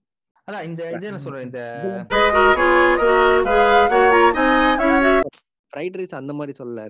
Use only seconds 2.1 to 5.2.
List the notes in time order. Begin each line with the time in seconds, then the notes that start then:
2.10 G#3 G#4 B4 D#5
2.32 F#4 A#4
2.53 B3 F4 G#4 C#5
2.95 A#3 A#4 D#5
3.03 F#4
3.44 G#3 G#4 B4 F5
3.88 A#3 F#4 C#5 F#5
4.10 F4 A#5
4.32 C4 D#4 D#5 G#5
4.77 C#4 E4 C#5 E5
4.89 F#5
4.99 F#4 E5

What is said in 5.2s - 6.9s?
ஃப்ரைட் ரைஸ் அந்த மாதிரி சொல்லல.